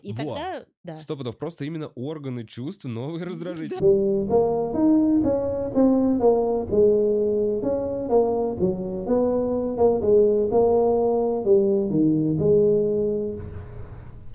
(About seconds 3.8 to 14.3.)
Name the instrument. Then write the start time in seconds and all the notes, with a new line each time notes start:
tuba
3.80 G3
4.29 A#3
4.74 D#4
5.23 C#4
5.74 C4
6.19 A#3
6.70 G#3
7.62 C#4
8.09 A#3
8.60 F#3
9.06 B3
9.77 A#3
10.01 G#3
10.51 A#3
11.44 G3
11.90 D#3
12.39 G#3